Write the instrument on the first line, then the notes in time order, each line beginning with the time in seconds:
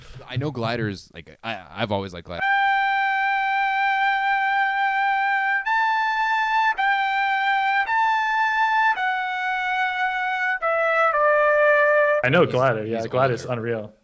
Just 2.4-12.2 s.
trumpet
2.40 G5
5.65 A5
6.77 G5
7.86 A5
8.96 F#5
10.61 E5
11.13 D5